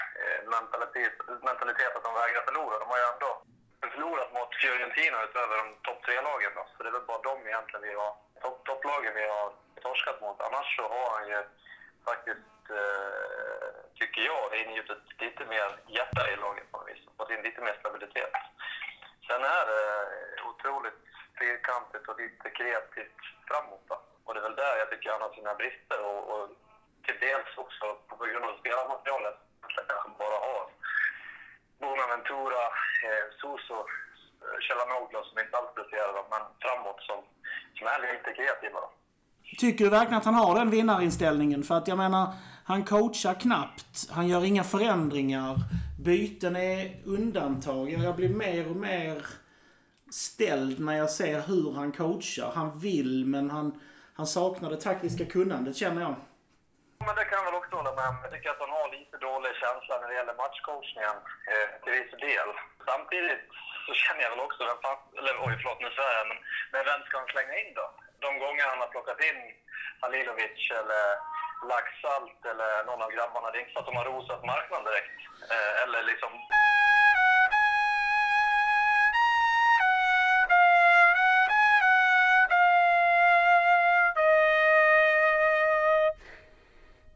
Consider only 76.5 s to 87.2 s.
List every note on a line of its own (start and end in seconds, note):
76.50 77.14 G#5
77.14 77.48 F#5
77.50 79.13 G#5
79.13 79.79 A#5
79.79 80.46 F#5
80.49 81.14 F5
81.14 81.48 F#5
81.48 81.81 G#5
81.81 82.47 F#5
82.49 84.15 F5
84.15 86.15 D#5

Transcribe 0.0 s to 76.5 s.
eh, mentalitet, mentalitet att de vägrar förlora. De har ju ändå förlorat mot Fiorentina utöver de topp tre-lagen. Så det är väl bara de egentligen vi har, topp, topplagen vi har torskat mot. Annars så har han ju faktiskt, eh, tycker jag, ingjutit lite mer hjärta i laget på något vis. Fått in lite mer stabilitet. Sen är det eh, otroligt fyrkantigt och lite kreativt framåt. Då. Och det är väl där jag tycker han har sina brister och, och till dels också på grund av spelarmaterialet. Att han kanske bara har Bonaventura, eh, Soso, eh, Chalanoglu som inte alls presterar men framåt som, som är lite kreativa. Då. Tycker du verkligen att han har den vinnarinställningen? För att jag menar, han coachar knappt. Han gör inga förändringar. Byten är undantag. Jag blir mer och mer ställd när jag ser hur han coachar. Han vill, men han, han saknar det taktiska kunnandet känner jag. Men det kan jag väl också hålla med om. Jag tycker att han har lite dålig känsla när det gäller matchcoachningen eh, till viss del. Samtidigt så känner jag väl också, vem fan, eller oj förlåt nu svär jag, men, men vem ska han slänga in då? De gånger han har plockat in Halilovic eller Laxalt eller någon av grabbarna, det är inte så att de har rosat marknaden direkt. Eh, eller liksom